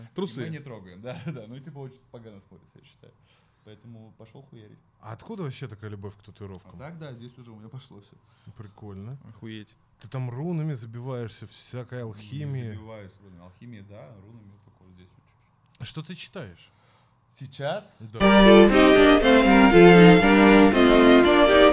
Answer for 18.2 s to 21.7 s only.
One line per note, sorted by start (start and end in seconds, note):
18.20 18.69 G3
18.20 18.43 G4
18.20 18.45 A#4
18.20 18.68 D5
18.45 18.70 F4
18.45 18.70 A4
18.69 18.94 C4
18.69 18.95 D#4
18.69 19.20 G4
18.69 19.23 D#5
18.95 19.21 A#3
18.95 19.20 D4
19.20 19.45 A3
19.20 19.71 C4
19.20 19.46 C5
19.20 20.73 F5
19.45 19.70 G3
19.45 19.73 A#4
19.71 20.20 F3
19.71 19.94 F4
19.71 20.22 A4
19.94 20.19 D#4
20.20 20.70 G3
20.20 20.72 D4
20.20 20.72 A#4
20.72 21.23 A3
20.72 21.22 C4
20.72 21.46 F4
20.72 21.24 D#5
21.24 21.73 A#3
21.24 21.49 D4
21.24 21.73 D5
21.46 21.73 D#4
21.46 21.72 G4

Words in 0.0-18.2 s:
И Мы Трусы. не трогаем, да, да. Ну, типа, очень погано смотрится, я считаю. Поэтому пошел хуярить. А откуда вообще такая любовь к А татуировкам? так, да, здесь уже у меня пошло все. Прикольно. Охуеть. Ты там рунами забиваешься, всякой Не алхимией. забиваюсь рунами. Алхимия, да, рунами вот только вот здесь. Что ты читаешь? Сейчас, Да.